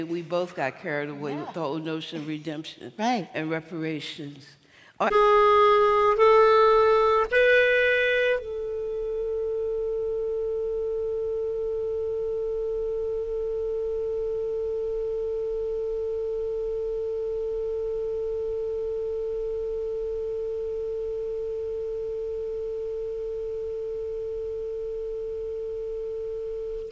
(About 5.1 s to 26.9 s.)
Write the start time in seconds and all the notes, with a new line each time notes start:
5.10 G#4
6.17 A4
7.31 B4
8.39 A4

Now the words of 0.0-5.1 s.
we both got carried away with the whole notion of redemption Right. and reparations, or,